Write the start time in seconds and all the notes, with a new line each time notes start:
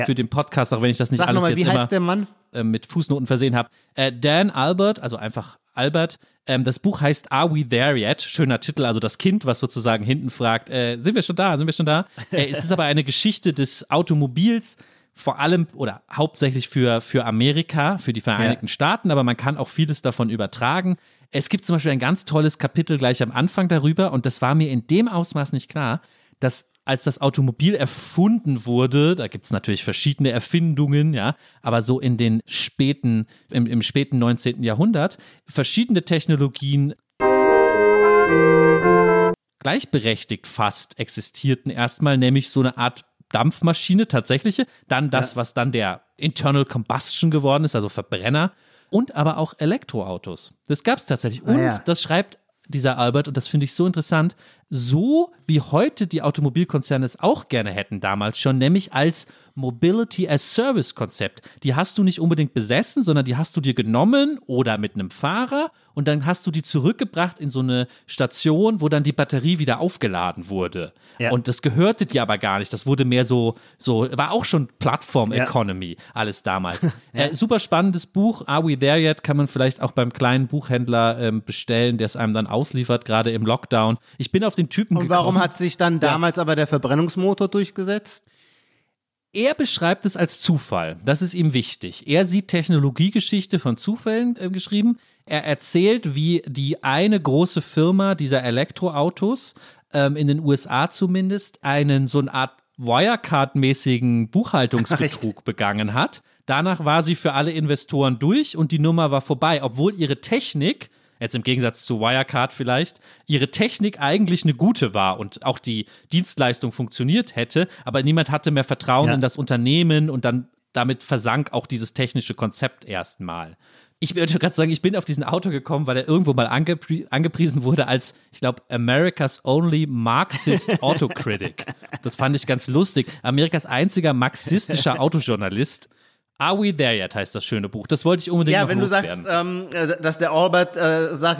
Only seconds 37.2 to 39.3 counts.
37.20 C4 D#4 G4 C5
37.49 A#3
37.72 G#3 G#4
38.02 F4
38.26 E3 G4 A#4
38.81 F3 F4 A4
39.06 E4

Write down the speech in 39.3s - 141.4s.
gleichberechtigt fast existierten erstmal, nämlich so eine Art Dampfmaschine, tatsächliche, dann das, ja. was dann der Internal Combustion geworden ist, also Verbrenner und aber auch Elektroautos. Das gab's tatsächlich. Ah, und ja. das schreibt dieser Albert, und das finde ich so interessant, so wie heute die Automobilkonzerne es auch gerne hätten damals schon, nämlich als Mobility as Service Konzept. Die hast du nicht unbedingt besessen, sondern die hast du dir genommen oder mit einem Fahrer und dann hast du die zurückgebracht in so eine Station, wo dann die Batterie wieder aufgeladen wurde. Ja. Und das gehörte dir aber gar nicht. Das wurde mehr so, so, war auch schon Plattform Economy, ja. alles damals. ja. äh, super spannendes Buch. Are We There Yet? Kann man vielleicht auch beim kleinen Buchhändler ähm, bestellen, der es einem dann ausliefert, gerade im Lockdown. Ich bin auf den Typen Und warum hat sich dann damals aber der Verbrennungsmotor durchgesetzt? Er beschreibt es als Zufall. Das ist ihm wichtig. Er sieht Technologiegeschichte von Zufällen äh, geschrieben. Er erzählt, wie die eine große Firma dieser Elektroautos ähm, in den USA zumindest einen so eine Art Wirecard-mäßigen Buchhaltungsbetrug begangen hat. Danach war sie für alle Investoren durch und die Nummer war vorbei, obwohl ihre Technik jetzt im Gegensatz zu Wirecard vielleicht, ihre Technik eigentlich eine gute war und auch die Dienstleistung funktioniert hätte, aber niemand hatte mehr Vertrauen ja. in das Unternehmen und dann damit versank auch dieses technische Konzept erstmal. Ich würde gerade sagen, ich bin auf diesen Auto gekommen, weil er irgendwo mal angepri angepriesen wurde als, ich glaube, America's only Marxist Autocritic. Das fand ich ganz lustig. Amerikas einziger marxistischer Autojournalist. Are We There Yet heißt das schöne Buch. Das wollte ich unbedingt Ja, wenn du sagst, ähm, äh, dass der Albert äh, sagt,